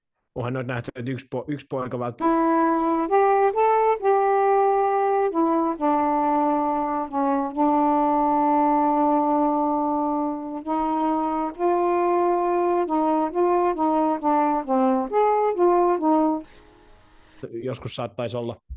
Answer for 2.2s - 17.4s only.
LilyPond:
\new Staff \with { instrumentName = "saxophone" } { \time 4/4 \tempo 4 = 135 e'2 g'4 a'4 | g'2. e'4 | d'2. cis'4 | d'1~ |
d'2. dis'4~ | dis'4 f'2. | dis'4 f'4 dis'4 d'4 | c'4 gis'4 f'4 dis'4 | }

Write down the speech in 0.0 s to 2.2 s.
onhan noita nähty, että yksi, po, yksi poika